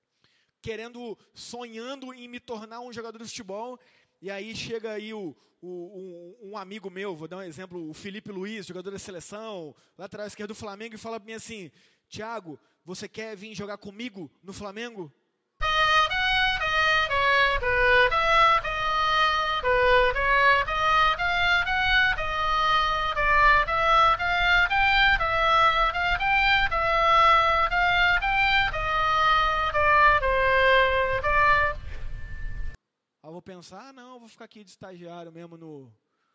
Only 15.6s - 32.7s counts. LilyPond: \new Staff \with { instrumentName = "oboe" } { \time 4/4 \tempo 4 = 119 dis''4 fis''4 dis''4 cis''4 | b'4 e''4 dis''2 | b'4 cis''4 dis''4 f''4 | fis''4 dis''2 d''4 |
e''4 f''4 g''4 e''4~ | e''8 f''8 g''4 e''2 | f''4 g''4 dis''2 | d''4 c''2 d''4 | }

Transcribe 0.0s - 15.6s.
querendo, sonhando em me tornar um jogador de futebol. E aí chega aí o, o, um, um, amigo meu, vou dar um exemplo, o Felipe Luiz, jogador da seleção, lateral esquerdo do Flamengo, e fala para mim assim: Tiago, você quer vir jogar comigo no Flamengo?